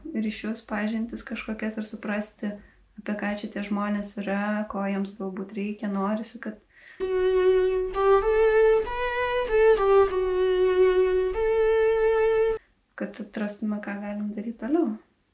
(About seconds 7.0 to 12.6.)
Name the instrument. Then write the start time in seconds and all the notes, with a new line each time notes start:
viola
7.00 F#4
7.94 G4
8.22 A4
8.85 B4
9.47 A4
9.77 G4
10.10 F#4
11.34 A4